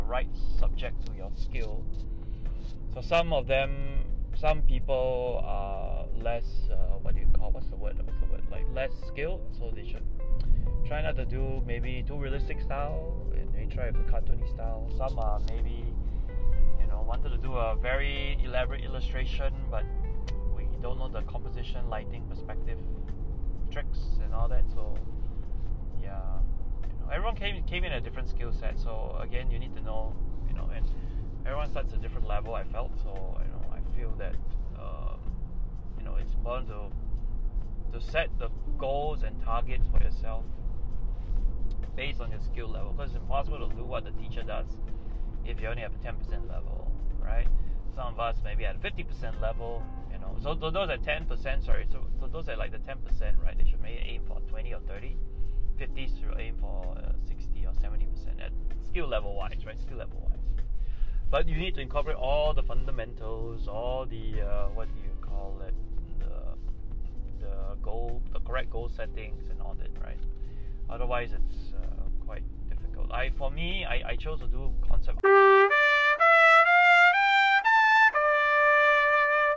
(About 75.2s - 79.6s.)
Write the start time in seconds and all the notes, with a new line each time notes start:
75.23 G4
75.69 D5
76.19 E5
76.65 F5
77.13 G5
77.63 A5
78.13 D5